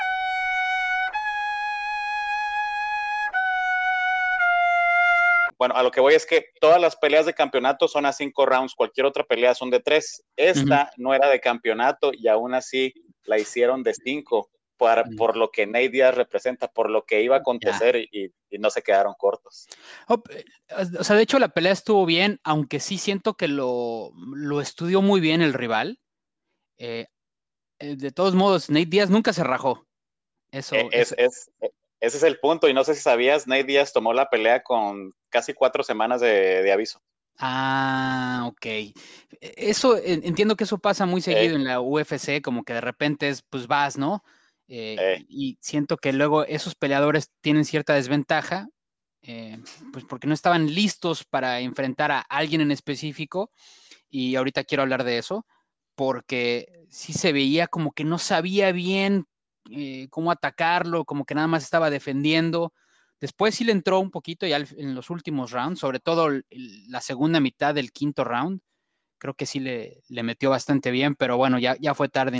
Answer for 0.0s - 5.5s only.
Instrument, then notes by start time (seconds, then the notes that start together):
trumpet
0.00 F#5
1.13 G#5
3.32 F#5
4.38 F5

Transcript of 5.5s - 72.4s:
Bueno, a lo que voy es que todas las peleas de campeonato son a cinco rounds, cualquier otra pelea son de tres. Esta no era de campeonato y aún así la hicieron de cinco por, lo que Nate Díaz representa, por lo que iba a acontecer y, no se quedaron cortos. Oh, eh, o sea, de hecho la pelea estuvo bien, aunque sí siento que lo, estudió muy bien el rival. Eh, eh, de todos modos, Nate Díaz nunca se rajó. Eso, es, ese es el punto, y no sé si sabías, Nate Díaz tomó la pelea con casi cuatro semanas de, de aviso. Ah, ok. E, eso, entiendo que eso pasa muy seguido en la UFC, como que de repente es, pues vas, ¿no? Eh, eh. Y siento que luego esos peleadores tienen cierta desventaja, eh, pues porque no estaban listos para enfrentar a alguien en específico. Y ahorita quiero hablar de eso, porque sí se veía como que no sabía bien cómo atacarlo, como que nada más estaba defendiendo. Después sí le entró un poquito ya en los últimos rounds, sobre todo la segunda mitad del quinto round. Creo que sí le, le metió bastante bien, pero bueno, ya, ya fue tarde y